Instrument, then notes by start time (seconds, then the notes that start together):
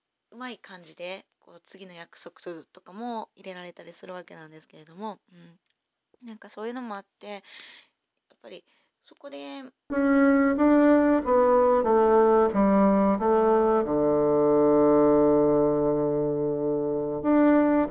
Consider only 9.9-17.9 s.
bassoon
9.90 C#4
10.56 D4
11.25 B3
11.83 A3
12.53 G3
13.18 A3
13.84 D3
17.22 D4